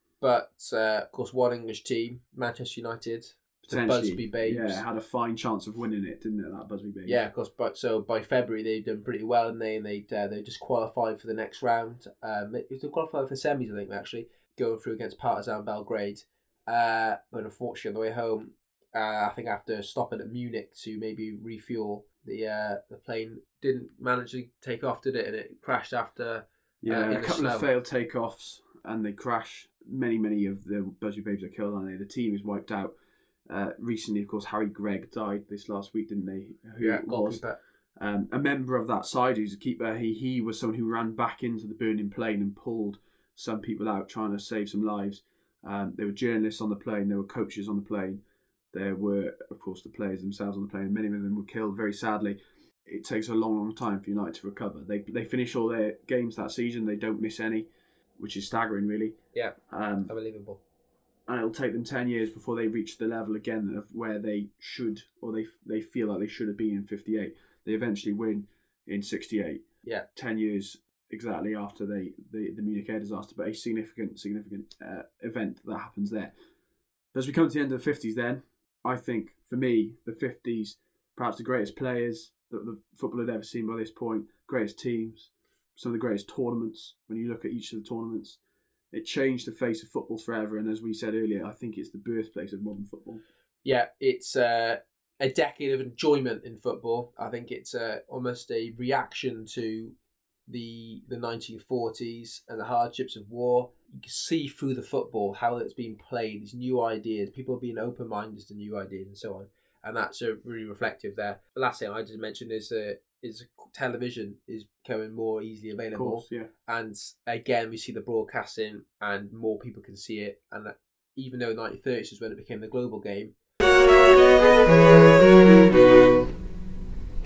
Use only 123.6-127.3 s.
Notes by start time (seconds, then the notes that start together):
123.60 A#3 F#4 C#5 F#5
123.88 E5
124.14 B3 D#5
124.39 G#4 B4
124.53 A4
124.66 E3 G#4 C#5
125.19 F#3 F#4 A#4
125.46 E4
125.70 B2 D#4 F#4 B4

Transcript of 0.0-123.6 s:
But uh, of course, one English team, Manchester United, Potentially, Busby Babes. yeah, had a fine chance of winning it, didn't it? That Busby Babes. Yeah, of course. But so by February they've done pretty well, and they and they uh, they just qualified for the next round. Um, it was qualify for semis, I think, actually going through against Partizan Belgrade. Uh, but unfortunately, on the way home, uh, I think after stopping at Munich to maybe refuel, the uh, the plane didn't manage to take off, did it? And it crashed after. yeah. uh, a the couple of failed takeoffs, and they crash. Many, many of the Busby Babes are killed, and they? The team is wiped out. Uh, recently, of course, Harry Gregg died this last week, didn't they? Who was goalkeeper. um, a member of that side who's a keeper. He he was someone who ran back into the burning plane and pulled some people out, trying to save some lives. Um, there were journalists on the plane. There were coaches on the plane. There were, of course, the players themselves on the plane. Many of them were killed very sadly. It takes a long, long time for United to recover. They they finish all their games that season. They don't miss any. which is staggering, really. Yeah. Um, Unbelievable. And it'll take them 10 years before they reach the level again of where they should or they they feel like they should have been in 58 they eventually win in 68 Yeah. 10 years exactly after they the, the munich air disaster but a significant significant uh, event that happens there. But as we come to the end of the 50s then i think for me the 50s perhaps the greatest players that the football had ever seen by this point greatest teams some of the greatest tournaments. When you look at each of the tournaments it changed the face of football forever. And as we said earlier, I think it's the birthplace of modern football. Yeah, it's uh, a decade of enjoyment in football. I think it's uh, almost a reaction to the the 1940s and the hardships of war. You can see through the football how it's being played, these new ideas, people being open minded to new ideas and so on. And that's uh, really reflective there. The last thing I just mentioned is uh, is television is becoming more easily Of available course, yeah. and again we see the broadcasting and more people can see it and uh, even though 1930s is when it became the global game